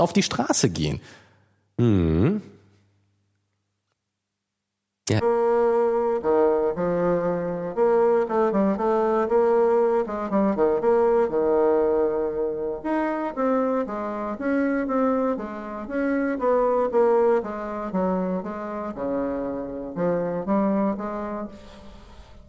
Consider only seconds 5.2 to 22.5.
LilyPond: \new Staff \with { instrumentName = "bassoon" } { \time 4/4 \tempo 4 = 118 ais2 dis4 f4~ | f4 ais4 a8 g8 a4 | ais4. gis8 g8 dis8 ais4 | dis2. dis'4 |
c'4 gis4 cis'4 c'4 | gis4 cis'4 b4 ais4 | gis4 fis4 gis4 cis4~ | cis4 f4 g4 gis4 | }